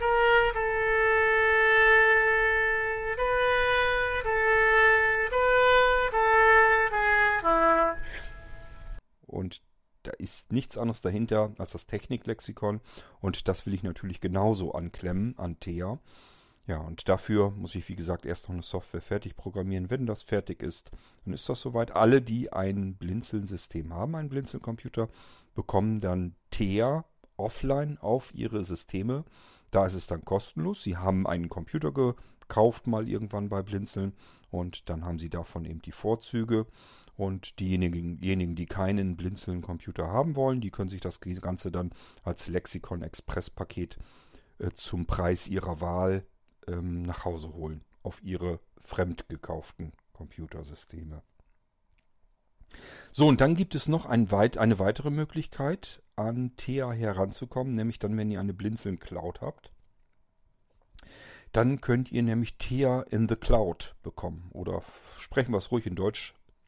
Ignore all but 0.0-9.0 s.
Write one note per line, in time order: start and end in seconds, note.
0.00 0.53 A#4
0.54 3.17 A4
3.17 4.23 B4
4.24 5.30 A4
5.31 6.11 B4
6.12 6.91 A4
6.91 7.42 G#4
7.42 7.95 E4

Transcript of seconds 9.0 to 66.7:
Und da ist nichts anderes dahinter als das Techniklexikon. Und das will ich natürlich genauso anklemmen an TEA. Ja, und dafür muss ich, wie gesagt, erst noch eine Software fertig programmieren. Wenn das fertig ist, dann ist das soweit. Alle, die ein Blinzeln-System haben, einen Blinzeln-Computer, bekommen dann TEA offline auf ihre Systeme. Da ist es dann kostenlos. Sie haben einen Computer gekauft mal irgendwann bei Blinzeln und dann haben sie davon eben die Vorzüge. Und diejenigen, die keinen Blinzeln-Computer haben wollen, die können sich das Ganze dann als Lexikon Express Paket äh, zum Preis ihrer Wahl ähm, nach Hause holen. Auf ihre fremd gekauften Computersysteme. So, und dann gibt es noch ein weit, eine weitere Möglichkeit, an TEA heranzukommen, nämlich dann, wenn ihr eine Blinzeln Cloud habt. Dann könnt ihr nämlich TEA in the Cloud bekommen. Oder sprechen wir es ruhig in Deutsch